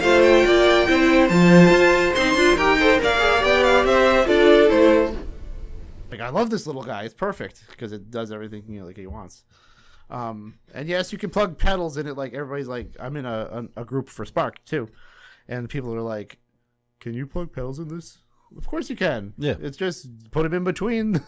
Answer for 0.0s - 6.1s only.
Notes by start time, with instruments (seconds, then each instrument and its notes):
0.00 cello A3, viola F4, violin C5 F5
0.23 violin G5
0.45 cello A#3, violin D5
0.87 cello C4, viola E4, violin C5
1.28 cello F3, viola F4, violin A5
1.70 cello F4
2.15 cello C4, viola D#4, violin C6
2.34 cello D4, viola F4
2.55 cello D#4, viola G4, violin A#4 G5
2.80 viola A4, violin C5
2.96 viola A#4
3.02 cello A#3, violin D5 F5
3.18 viola G#4
3.39 cello B3, viola G4, violin G5
3.63 violin F5
3.84 cello C4, violin C5 E5
4.25 cello D4, viola F4, violin A4 D5
4.67 cello A3, viola E4, violin C5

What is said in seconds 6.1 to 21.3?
like, I love this little guy. It's perfect because it does everything you know like he wants. Um, and yes, you can plug pedals in it. Like everybody's like, I'm in a, a, a group for Spark too, and people are like, Can you plug pedals in this? Of course you can. Yeah. it's just put them in between